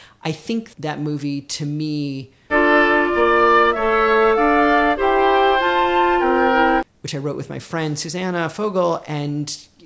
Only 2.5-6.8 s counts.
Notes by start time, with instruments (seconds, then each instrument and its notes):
2.50 bassoon D4, clarinet F4, oboe A4, flute D5
3.14 bassoon A#3, oboe D5
3.71 bassoon A3, oboe C#5, flute E5
3.78 clarinet A4
4.34 bassoon D4, oboe D5, flute F5
4.96 bassoon E4, clarinet G4, oboe C5, flute G5
5.59 clarinet F4, bassoon F4, flute A5
6.19 bassoon C4, oboe A#4, flute G5
6.52 clarinet E4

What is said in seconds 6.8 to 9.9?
which I wrote with my friend Susanna Fogel and